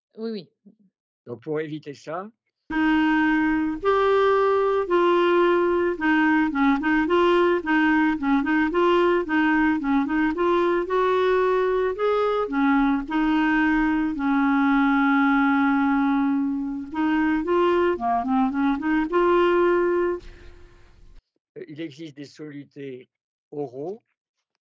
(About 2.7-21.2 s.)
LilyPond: \new Staff \with { instrumentName = "clarinet" } { \time 4/4 \tempo 4 = 110 dis'2 g'2 | f'2 dis'4 cis'8 dis'8 | f'4 dis'4 cis'8 dis'8 f'4 | dis'4 cis'8 dis'8 f'4 fis'4~ |
fis'4 gis'4 cis'4 dis'4~ | dis'4 cis'2.~ | cis'2 dis'4 f'4 | ais8 c'8 cis'8 dis'8 f'2 | }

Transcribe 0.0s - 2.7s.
Oui, oui. Donc pour éviter ça,